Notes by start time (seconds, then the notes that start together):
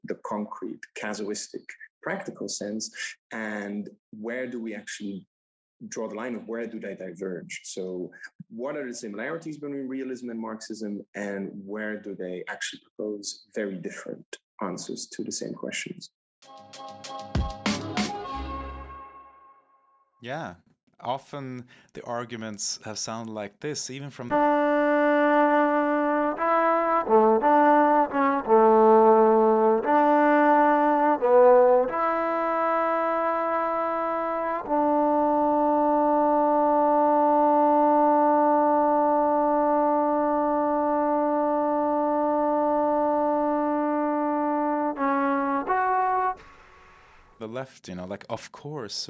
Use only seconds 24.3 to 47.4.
24.30 D4
26.37 E4
27.07 A3
27.40 D4
28.10 C#4
28.45 A3
29.83 D4
31.19 B3
31.89 E4
34.66 D4
44.96 C#4
45.67 F#4